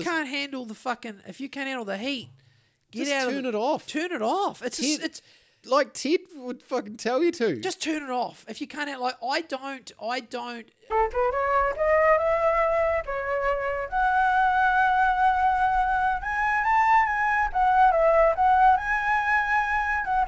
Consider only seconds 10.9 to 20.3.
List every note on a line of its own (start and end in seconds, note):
10.90 11.09 A4
11.12 11.31 B4
11.31 11.74 C#5
11.76 12.18 D#5
12.18 13.03 E5
13.05 13.88 C#5
13.88 16.22 F#5
16.22 16.63 G#5
16.63 17.06 A5
17.06 17.48 G#5
17.52 17.91 F#5
17.91 18.34 E5
18.35 18.76 F#5
18.76 20.04 G#5
20.04 20.25 F#5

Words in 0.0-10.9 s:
can't handle the fucking if you can't handle the heat, get Just out turn of it off. Turn it off. It's a, Ted- it's like Ted would fucking tell you to. just turn it off. If you can't like I don't, I don't,